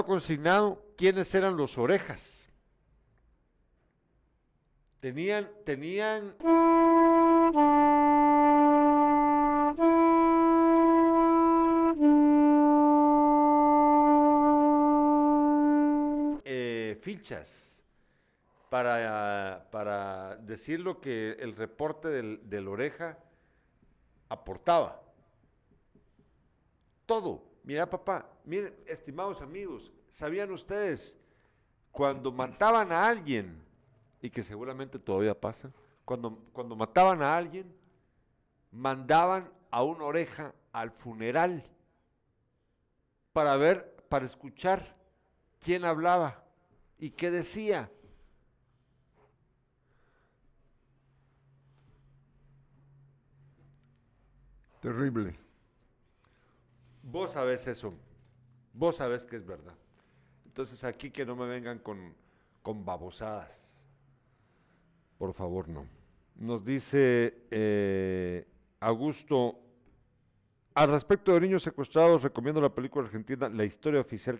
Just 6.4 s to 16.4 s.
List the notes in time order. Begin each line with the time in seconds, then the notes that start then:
6.40 E4
7.51 D4
9.74 E4
11.93 D4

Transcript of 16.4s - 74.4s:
eh, fichas para, para decir lo que el reporte del, del oreja aportaba. Todo. Mira, papá, miren, estimados amigos, ¿sabían ustedes cuando mataban a alguien, y que seguramente todavía pasa, cuando, cuando mataban a alguien, mandaban a una oreja al funeral para ver, para escuchar quién hablaba y qué decía. Terrible. Vos sabés eso. Vos sabés que es verdad. Entonces aquí que no me vengan con, con babosadas. Por favor, no. Nos dice eh, Augusto, al respecto de niños secuestrados, recomiendo la película argentina La historia oficial